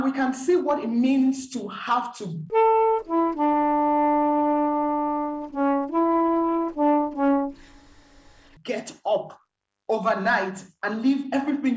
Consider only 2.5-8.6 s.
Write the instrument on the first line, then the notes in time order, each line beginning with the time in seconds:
saxophone
2.50 A4
3.05 E4
3.34 D4
5.50 C#4
5.89 E4
6.73 D4
7.13 C#4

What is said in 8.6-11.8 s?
get up overnight and leave everything